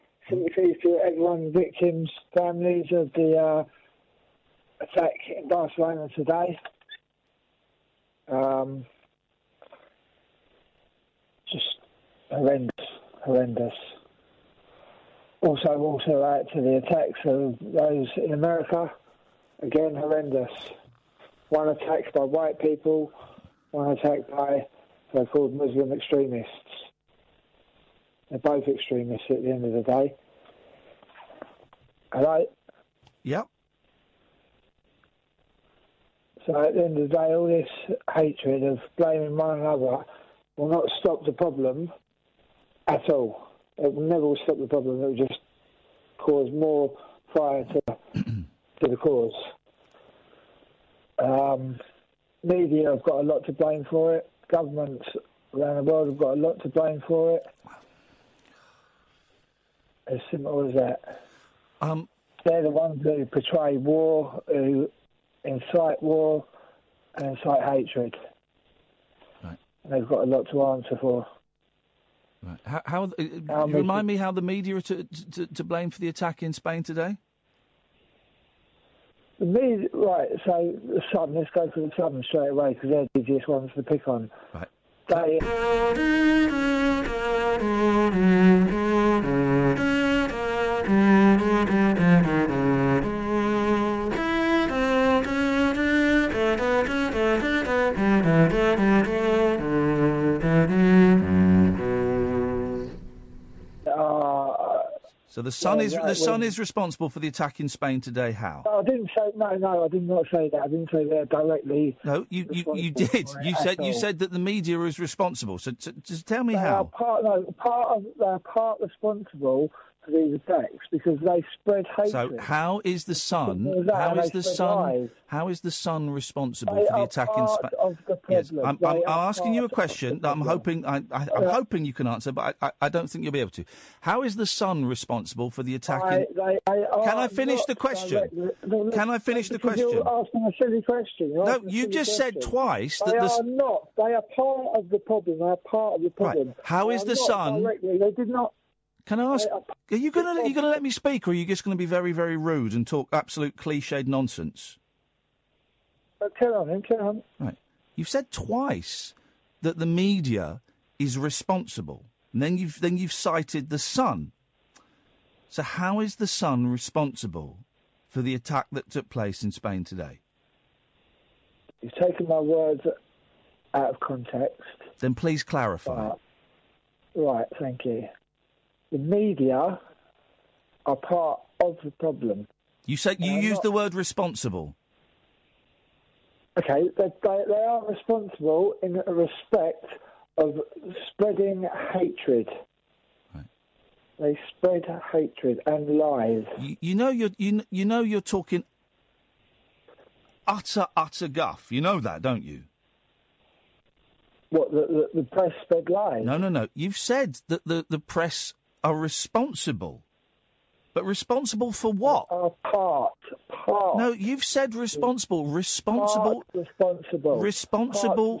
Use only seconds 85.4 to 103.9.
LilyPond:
\new Staff \with { instrumentName = "cello" } { \time 4/4 \tempo 4 = 110 ais4 dis'4 cis'4 ais4 | gis4 fis4 gis4 cis4 | cis'4 ais4 g4 gis8 g8 | f8 dis8 cis4 gis2 |
e'4 c'4 cis'4 d'4 | a8 b8 cis'8 a8 d'8 b8 g8 e8 | a8 g8 a4 d4. e8 | fis4 fis,4 b,2 | }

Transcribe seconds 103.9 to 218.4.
are. So the sun Yeah, is right, the sun well- is responsible for the attack in Spain today. How? I didn't say no, no. I did not say that. I didn't say they're directly. No, you you, you did. You said you all. said that the media is responsible. So, so just tell me They are how. part, no, part of they're part responsible these attacks because they spread hatred. So how is the sun? Simple as that, How is they the sun? lies. How is the sun responsible They for the attack in Spain? Yes. I'm, I'm, I'm asking you a question that I'm hoping I, I, I'm Yeah. hoping you can answer, but I, I, I don't think you'll be able to. How is the sun responsible for the attack? I- in... they- they Can I finish the question? directly- no, no, Can I finish the question? You're asking a silly question. You're No, you just said question. twice They that the... are not. They are part of the problem. They are part of the problem. How They is the sun- Directly. They did not. Can I ask? They are you gonna are you gonna let me speak, or are you just gonna be very very rude and talk absolute cliched nonsense? But carry on, then, carry on. Right. You've said twice that the media is responsible, and then you've then you've cited the Sun. So how is the Sun responsible for the attack that took place in Spain today? You've taken my words out of context. Then please clarify. Uh, right, thank you. The media are part of the problem. You said you not- the word responsible. Okay, they, they, they are responsible in respect of spreading hatred. They spread hatred and lies. You, you know you're you, you know you're talking utter utter guff. You know that, don't you? What the, the, the press spread lies? No, no, no. You've said that the, the press are responsible. But responsible for what? Are part, part. No, you've said responsible. Responsible. Part responsible. Responsible.